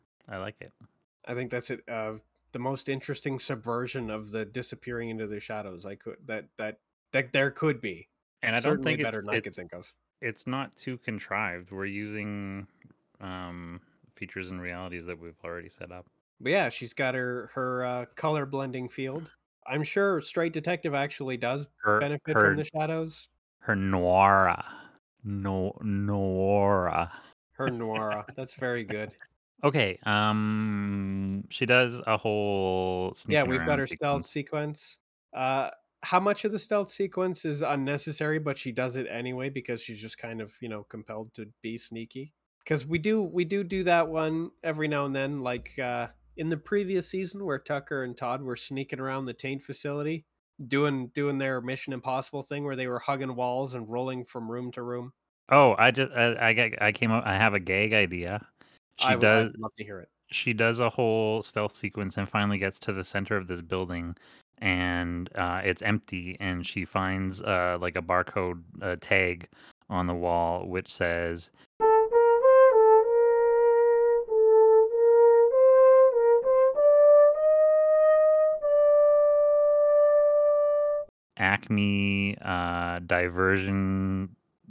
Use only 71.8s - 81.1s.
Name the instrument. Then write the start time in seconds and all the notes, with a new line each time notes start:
horn
71.80 A4
72.11 A#4
72.41 C5
72.72 A4
73.03 A#4
74.28 A4
74.89 A#4
75.51 C5
76.12 A#4
76.43 C5
76.75 D5
77.34 D#5
78.61 D5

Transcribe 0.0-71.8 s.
I like it. I think that's it. Uh, the most interesting subversion of the disappearing into the shadows. I could that that that there could be. And I don't Certainly think better it's, than I could think of. it's not too contrived. We're using um, features and realities that we've already set up. But yeah, she's got her her uh, color blending field. I'm sure Straight Detective actually does Her benefit her from the shadows. her Noira. No Noira. Her Noira. That's very good. Okay. Um she does a whole Yeah, we've got her stealth sequence. sequence. Uh, how much of the stealth sequence is unnecessary, but she does it anyway because she's just kind of you know compelled to be sneaky. Because we do we do do that one every now and then, like uh, in the previous season where Tucker and Todd were sneaking around the taint facility, doing doing their Mission Impossible thing where they were hugging walls and rolling from room to room. Oh, I just I, I got I came up I have a gag idea. She I would does I'd love to hear it. she does a whole stealth sequence and finally gets to the center of this building and uh, it's empty and she finds uh, like a barcode uh, tag on the wall which says